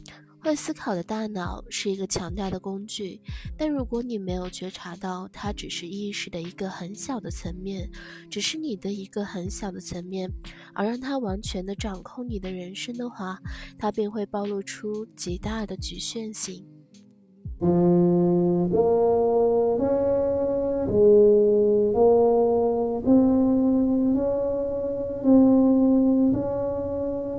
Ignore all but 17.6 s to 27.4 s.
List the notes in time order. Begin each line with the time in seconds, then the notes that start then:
17.60 F3
18.72 A#3
19.78 C#4
20.88 G#3
21.93 A#3
23.05 C4
24.14 C#4
25.23 C4
26.33 C#4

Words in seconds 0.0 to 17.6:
会思考的大脑是一个强大的工具，但如果你没有觉察到它只是意识的一个很小的层面，只是你的一个很小的层面，而让它完全的掌控你的人生的话，它便会暴露出极大的局限性。